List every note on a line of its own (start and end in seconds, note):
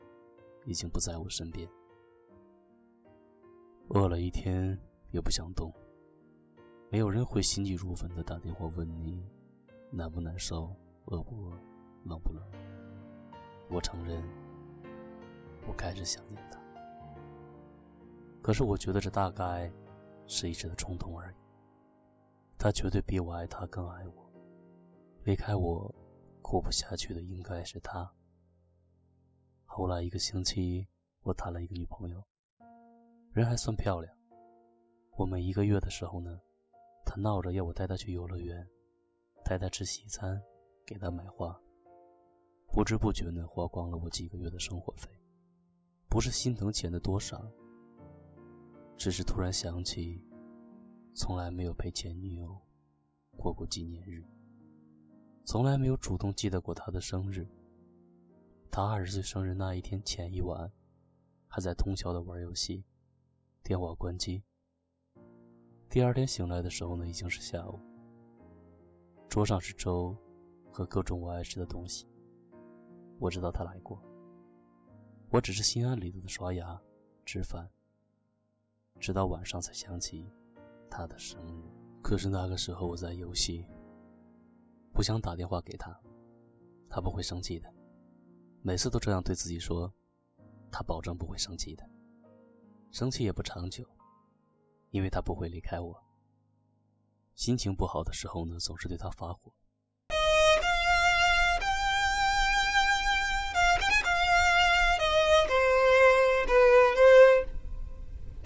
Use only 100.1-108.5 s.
100.10 100.59 D#5
100.62 101.59 F5
101.60 103.53 G5
103.53 103.78 F5
103.80 103.90 G5
103.90 104.02 G#5
104.04 104.98 F5
104.98 105.47 D#5
105.48 106.45 C5
106.47 106.95 B4
106.95 107.44 C5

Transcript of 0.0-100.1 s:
已经不在我身边。饿了一天也不想动，没有人会心急如焚的打电话问你难不难受、饿不饿、冷不冷。我承认，我开始想念他。可是我觉得这大概是一时的冲动而已。他绝对比我爱他更爱我。离开我，过不下去的应该是他。后来一个星期，我谈了一个女朋友，人还算漂亮。我们一个月的时候呢，他闹着要我带他去游乐园，带他吃西餐，给他买花。不知不觉呢，花光了我几个月的生活费。不是心疼钱的多少。只是突然想起，从来没有陪前女友过过纪念日，从来没有主动记得过她的生日。她二十岁生日那一天前一晚，还在通宵的玩游戏，电话关机。第二天醒来的时候呢，已经是下午。桌上是粥和各种我爱吃的东西。我知道她来过，我只是心安理得的刷牙、吃饭。直到晚上才想起他的生日，可是那个时候我在游戏，不想打电话给他，他不会生气的。每次都这样对自己说，他保证不会生气的，生气也不长久，因为他不会离开我。心情不好的时候呢，总是对他发火，